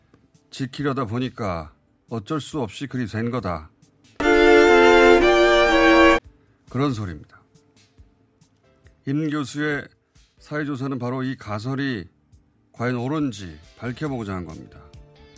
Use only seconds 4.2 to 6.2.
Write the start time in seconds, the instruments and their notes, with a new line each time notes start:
4.20 cello D4, viola F4, violin A4 F5
4.68 cello C4
5.20 cello A#3, violin D5 G5
5.68 viola E4, violin C#5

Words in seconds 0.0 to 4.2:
지키려다 보니까 어쩔 수 없이 그리 된 거다.